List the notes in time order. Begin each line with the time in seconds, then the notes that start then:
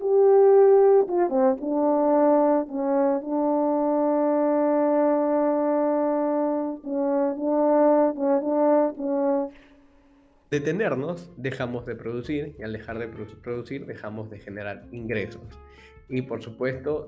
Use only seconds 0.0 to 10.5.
0.00 G4
1.07 F4
1.29 C4
1.60 D4
2.67 C#4
3.21 D4
6.84 C#4
7.36 D4
8.15 C#4
8.40 D4
8.97 C#4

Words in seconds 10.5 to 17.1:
detenernos dejamos de producir y al dejar de producir dejamos de generar ingresos. Y por supuesto